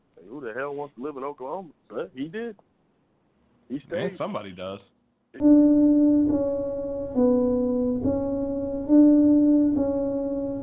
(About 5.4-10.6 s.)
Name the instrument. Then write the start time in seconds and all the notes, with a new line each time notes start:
tuba
5.40 D4
6.29 C#4
7.14 B3
8.03 C#4
8.87 D4
9.76 C#4